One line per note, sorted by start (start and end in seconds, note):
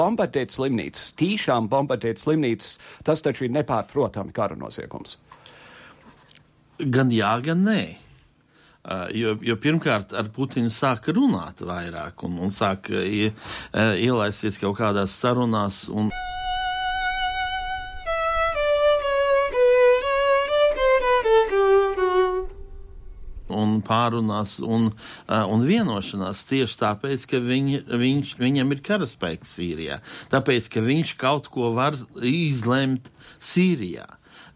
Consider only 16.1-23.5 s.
16.10 18.05 F#5
18.05 18.54 E5
18.54 19.02 D5
19.02 19.51 C#5
19.52 20.01 B4
20.01 20.48 C#5
20.48 20.72 D5
20.76 21.00 C5
21.00 21.23 B4
21.23 21.48 A4
21.50 21.96 G4
21.96 22.45 F#4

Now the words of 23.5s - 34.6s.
un pārunās un, uh, un vienošanās tieši tāpēc, ka viņ, viņš, viņam ir karaspēks Sīrijā. Tāpēc, ka viņš kaut ko var izlemt Sīrijā.